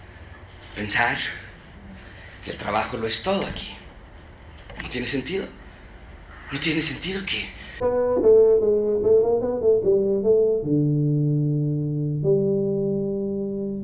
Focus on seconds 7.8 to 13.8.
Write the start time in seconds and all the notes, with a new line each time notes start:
7.80 B3
8.22 A3
8.60 G#3
9.02 A3
9.23 A#3
9.41 B3
9.61 A3
9.84 G3
10.23 A3
10.63 D3
12.23 G3